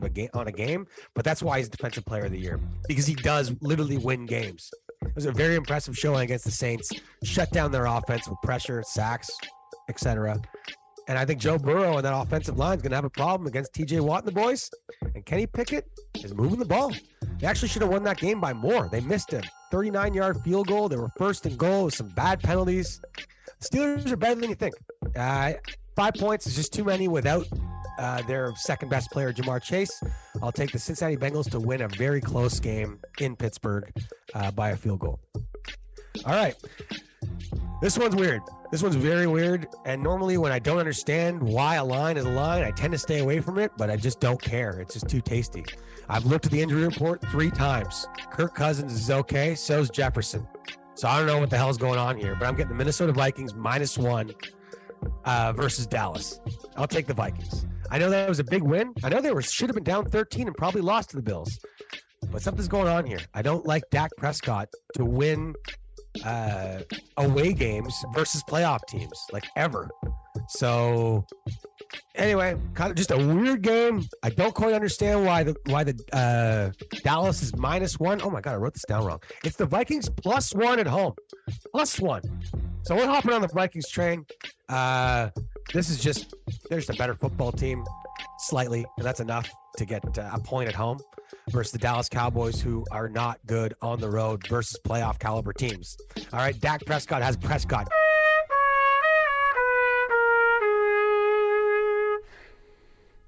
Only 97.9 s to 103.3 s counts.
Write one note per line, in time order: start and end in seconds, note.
97.90 98.44 D#5
98.49 99.01 C#5
99.01 99.26 D#5
99.26 99.53 C#5
99.55 100.09 B4
100.09 100.60 A#4
100.60 102.22 G#4